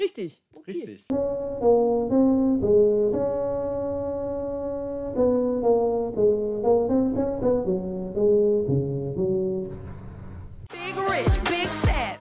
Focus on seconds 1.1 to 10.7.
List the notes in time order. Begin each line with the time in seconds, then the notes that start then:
1.10 C#4
1.61 A#3
2.09 C4
2.61 G#3
3.12 C#4
5.15 B3
5.62 A#3
6.15 G#3
6.63 A#3
6.88 C4
7.15 C#4
7.42 B3
7.65 F#3
8.15 G#3
8.67 C#3
9.16 F#3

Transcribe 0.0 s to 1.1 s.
Richtig. Okay. Richtig.